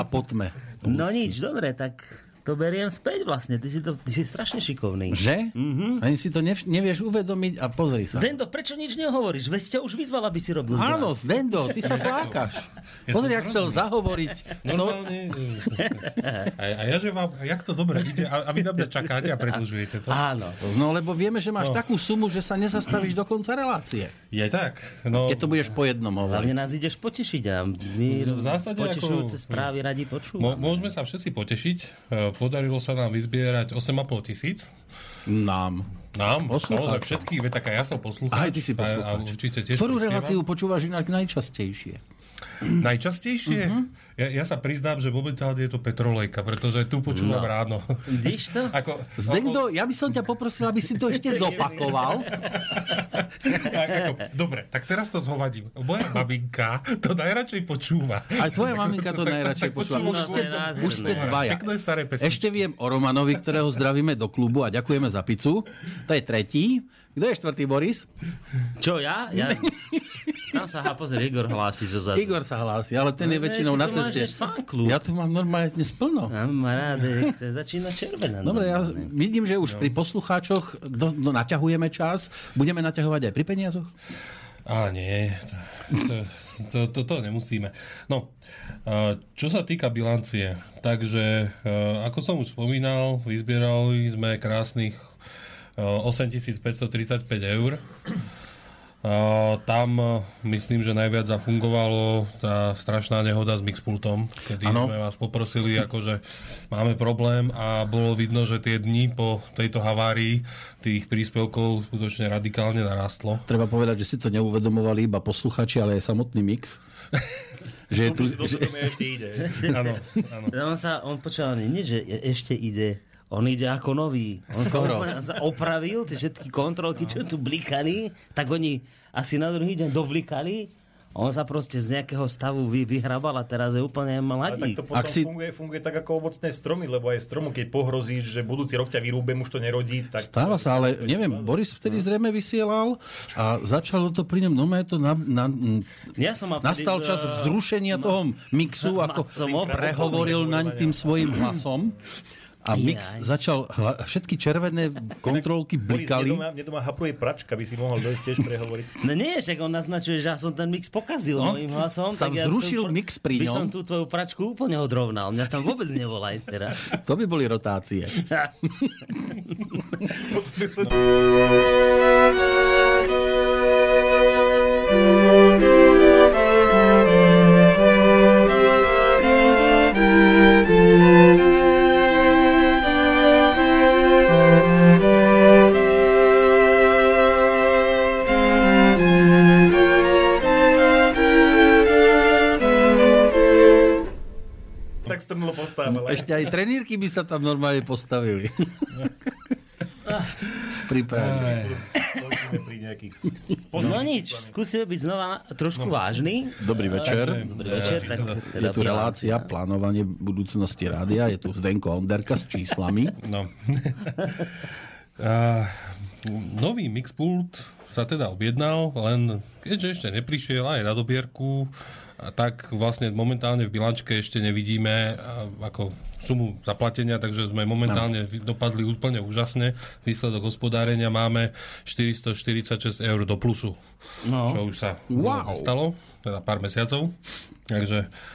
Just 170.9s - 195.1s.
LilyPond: <<
  \new Staff \with { instrumentName = "violin" } { \time 4/4 \tempo 4 = 83 dis''4. e''8 fis''4 dis''4~ | dis''4. d''4 c''8 d''8 e''8~ | e''8 d''2 e''4 f''8~ | f''8 g''4 a''4 g''4.~ |
g''2.~ g''8 d''8~ | d''8 e''2.~ e''8 | f''4 gis''4 g''8 ais''8 a''8 f''8 | g''4 f''4 e''8 d''8 c''4 | }
  \new Staff \with { instrumentName = "violin" } { \time 4/4 b'2 cis''4 b'4~ | b'2~ b'8 g'4 c''8~ | c''4. b'4 c''4.~ | c''8 ais'4 a'8 b'8 c''4.~ |
c''8 d''4 c''2 b'8~ | b'8 c''2.~ c''8~ | c''2 cis''4 c''4 | ais'8 a'4. b'4 a'4 | }
  \new Staff \with { instrumentName = "viola" } { \time 4/4 fis'1~ | fis'4. f'8 g'8 e'4 a'8~ | a'4. g'2 c'8 | d'8 e'4 f'2 e'8~ |
e'8 d'4 e'8 f'8 g'4.~ | g'1 | c'4 f'2 dis'4 | e'4 d'4 b4 e'4 | }
  \new Staff \with { instrumentName = "cello" } { \time 4/4 b,4 b4 ais4 b4~ | b4. g4 c'8 b8 a8 | g8 f4 g4 c'8 ais8 a8~ | a8 g4 f4 c'4.~ |
c'8 b4 c'4 e8 f8 g8~ | g8 c'2.~ c'8 | gis8 g8 f4 ais4 c'4 | cis'4 d'4 gis4 a4 | }
>>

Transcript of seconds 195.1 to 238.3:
tak strnulo postával. Ešte aj trenírky by sa tam normálne postavili. Pripravené. Skončíme pri nejakých... No nič, skúsime byť znova trošku vážny. Dobrý večer. Dobrý večer. Tak, Je teda tu relácia plánovanie budúcnosti rádia. Je tu Zdenko Onderka s číslami. No. A, nový mixpult sa teda objednal, len keďže ešte neprišiel aj na dobierku, a tak vlastne momentálne v bilančke ešte nevidíme ako sumu zaplatenia, takže sme momentálne no. dopadli úplne úžasne. Výsledok hospodárenia máme 446 eur do plusu, No. čo už sa Wow. stalo, teda pár mesiacov. Takže